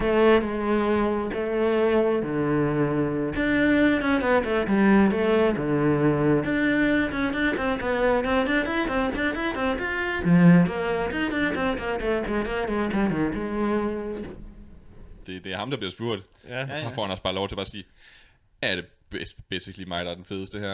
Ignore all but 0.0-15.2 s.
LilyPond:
\new Staff \with { instrumentName = "cello" } { \time 4/4 \tempo 4 = 135 a4 gis2 a4~ | a4 d2~ d8 d'8~ | d'4 cis'8 b8 a8 g4 a8~ | a8 d2 d'4. |
cis'8 d'8 c'8 b4 c'8 d'8 e'8 | c'8 d'8 e'8 c'8 f'4 f4 | ais4 dis'8 d'8 c'8 ais8 a8 gis8 | ais8 gis8 g8 dis8 gis2 | }